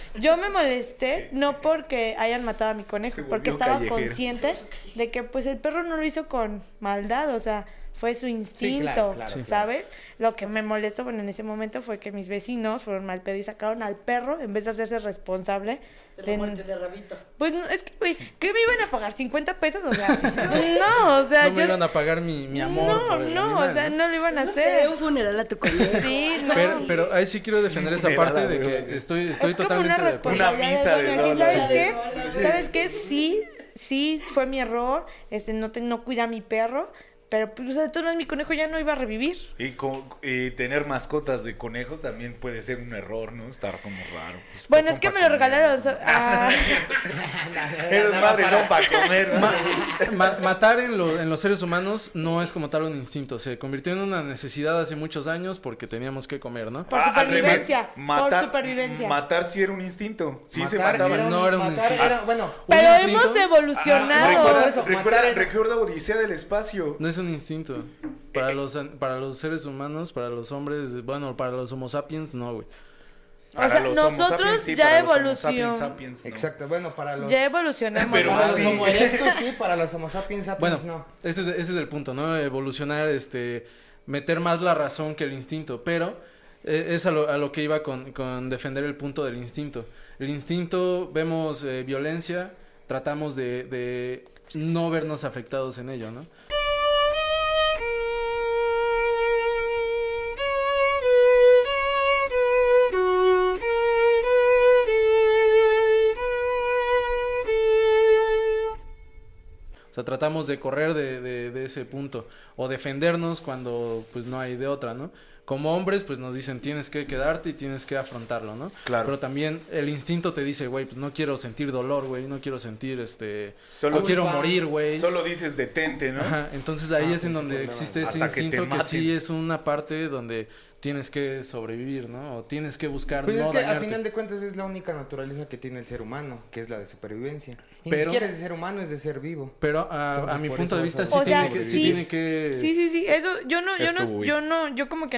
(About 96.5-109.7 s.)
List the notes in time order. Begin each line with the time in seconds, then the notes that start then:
96.50 D5
97.12 D#5
97.78 A#4
100.37 C#5
101.01 B4
101.65 C#5
102.30 B4
102.91 F#4
103.61 A#4
104.23 B4
104.86 A4
106.15 B4
107.46 A4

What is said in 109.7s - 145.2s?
Sea, tratamos de correr de, de, de ese punto o defendernos cuando pues no hay de otra, ¿no? Como hombres pues nos dicen tienes que quedarte y tienes que afrontarlo, ¿no? Claro. Pero también el instinto te dice, güey, pues no quiero sentir dolor, güey, no quiero sentir este Solo- no quiero morir, güey. Solo dices detente, ¿no? Ajá, entonces ahí Ah, es en sí, donde existe ese que instinto que, sí es una parte donde tienes que sobrevivir, ¿no? O tienes que buscar Pues no es que al dañarte. final de cuentas es la única naturaleza que tiene el ser humano, que es la de supervivencia. Y ni Pero- siquiera es de ser humano, es de ser vivo. Pero a, Entonces, a mi punto de vista sí a- O tiene, sea, que, sí sí. tiene que Sí, sí, sí, eso yo no, yo no, yo no, yo como que